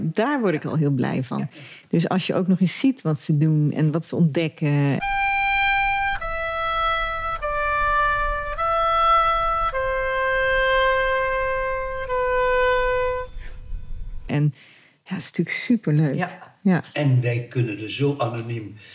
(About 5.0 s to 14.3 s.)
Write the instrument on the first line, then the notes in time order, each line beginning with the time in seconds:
oboe
5.00 G5
6.20 E5
7.41 D5
8.56 E5
9.72 C5
12.07 B4